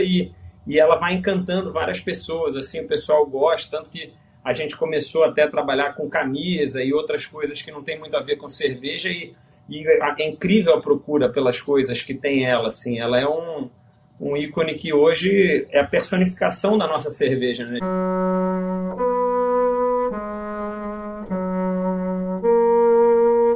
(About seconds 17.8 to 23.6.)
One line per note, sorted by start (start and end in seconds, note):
17.80 18.95 F#3
18.96 20.10 B3
20.10 21.25 G#3
21.29 22.41 F#3
22.41 23.56 A#3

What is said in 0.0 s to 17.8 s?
e, e ela vai encantando várias pessoas, assim. O pessoal gosta, tanto que a gente começou até a trabalhar com camisa e outras coisas que não tem muito a ver com cerveja e, e é incrível a procura pelas coisas que tem ela, assim. Ela é um, um ícone que hoje é a personificação da nossa cerveja, né?